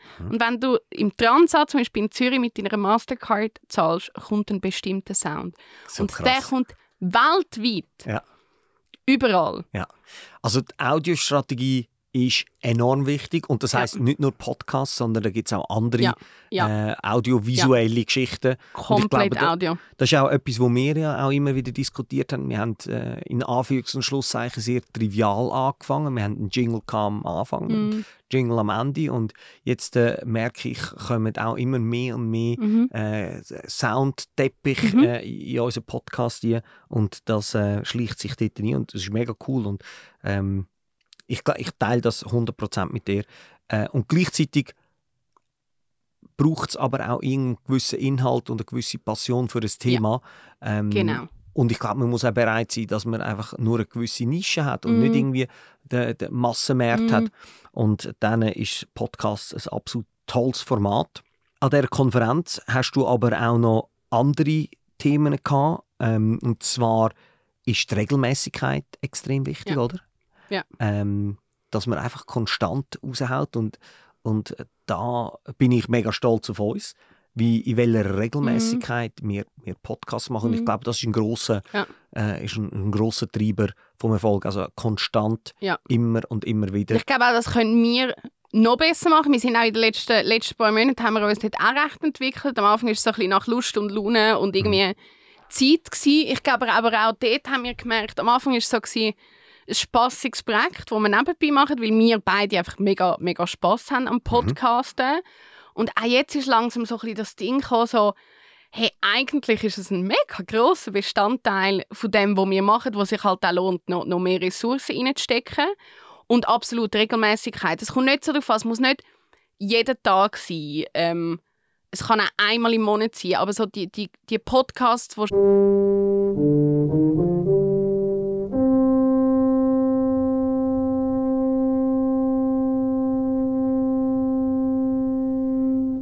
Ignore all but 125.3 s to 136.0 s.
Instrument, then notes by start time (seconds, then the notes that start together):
tuba
125.30 G3
126.35 D3
126.89 D#3
127.17 F3
127.44 G3
128.51 C4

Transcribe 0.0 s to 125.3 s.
Und wenn du im Transat, zum Beispiel in Zürich, mit deiner Mastercard zahlst, kommt ein bestimmter Sound. So und krass. der kommt weltweit, Ja. Überall. Ja. Also die Audiostrategie ist enorm wichtig und das Ja. heißt nicht nur Podcasts, sondern da gibt es auch andere Ja, ja. Äh, audiovisuelle Geschichten. Komplett glaube, Audio. Das ist auch etwas, wo wir ja auch immer wieder diskutiert haben. Wir haben äh, in Anführungs- und Schlusszeichen sehr trivial angefangen. Wir haben einen Jingle am Anfang und einen Jingle am Ende und jetzt äh, merke ich, kommen auch immer mehr und mehr äh, Soundteppich äh, in unseren Podcast hier und das äh, schleicht sich dort rein und das ist mega cool und ähm, ich, ich teile das 100% mit dir. Äh, und gleichzeitig braucht es aber auch einen gewissen Inhalt und eine gewisse Passion für das Thema. Ähm, Genau. Und ich glaube, man muss auch bereit sein, dass man einfach nur eine gewisse Nische hat und Mhm. nicht irgendwie den, den Massenmarkt hat. Und dann ist Podcast ein absolut tolles Format. An der Konferenz hast du aber auch noch andere Themen gehabt. Ähm, und zwar ist die Regelmäßigkeit extrem wichtig, Ja. oder? Ja. ähm, dass man einfach konstant raushaut und, und da bin ich mega stolz auf uns, wie in welcher Regelmäßigkeit wir, wir Podcasts machen. Und ich glaube, das ist ein grosser, Ja. äh, ist ein, ein Treiber vom Erfolg. Also konstant, Ja. immer und immer wieder. Ich glaube auch, das können wir noch besser machen. Wir sind auch in den letzten, letzten paar Monaten haben wir uns dort auch recht entwickelt. Am Anfang ist es so ein bisschen nach Lust und Laune und irgendwie Zeit gewesen. Ich glaube aber auch dort haben wir gemerkt, am Anfang ist es so gewesen, ein spassiges Projekt, das wir nebenbei machen, weil wir beide einfach mega, mega Spass haben am Podcasten. Und auch jetzt ist langsam so ein bisschen das Ding gekommen, so, hey, eigentlich ist es ein mega grosser Bestandteil von dem, was wir machen, wo sich halt auch lohnt, noch, noch mehr Ressourcen reinzustecken. Und absolut Regelmäßigkeit. Es kommt nicht so darauf an, es muss nicht jeden Tag sein. Ähm, es kann auch einmal im Monat sein, aber so die, die, die Podcasts, die es